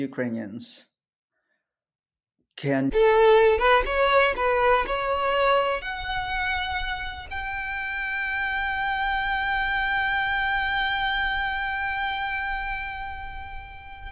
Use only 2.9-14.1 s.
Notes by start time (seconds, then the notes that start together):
2.93 A4
3.58 B4
3.85 C#5
4.36 B4
4.86 C#5
5.81 F#5
7.30 G5